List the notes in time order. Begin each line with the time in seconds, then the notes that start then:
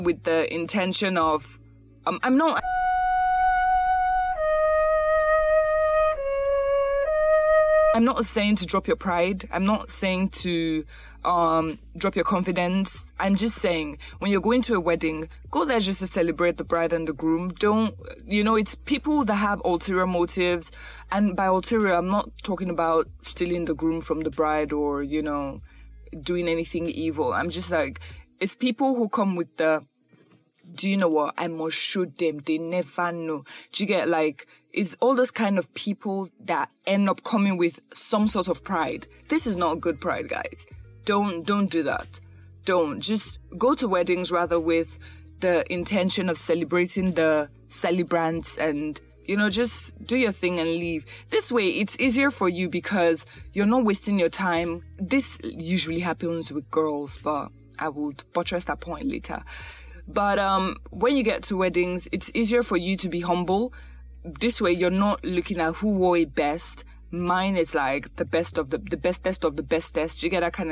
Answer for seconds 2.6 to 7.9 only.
2.60 F#5
4.35 D#5
6.15 C#5
7.05 D#5